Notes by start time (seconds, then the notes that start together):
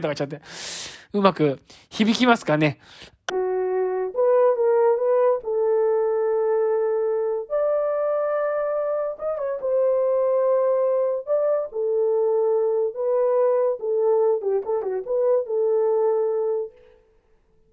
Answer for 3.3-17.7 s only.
3.30 F#4
4.14 B4
4.56 A#4
4.97 B4
5.43 A4
7.49 D5
9.18 D#5
9.38 C#5
9.61 C5
11.26 D5
11.72 A4
12.94 B4
13.79 A4
14.41 G4
14.65 A4
14.82 F#4
15.06 B4
15.46 A4